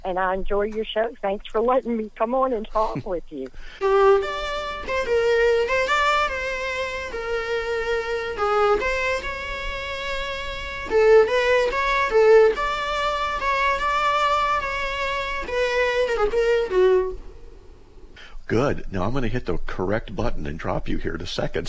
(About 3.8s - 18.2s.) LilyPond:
\new Staff \with { instrumentName = "viola" } { \time 4/4 \tempo 4 = 144 g'4 d''4. c''8 ais'4~ | ais'8 c''8 d''4 c''2 | ais'2. gis'4 | c''4 cis''2.~ |
cis''4 a'4 b'4 cis''4 | a'4 d''2 cis''4 | d''2 cis''2 | b'4. ais'16 gis'16 ais'4 fis'4 | }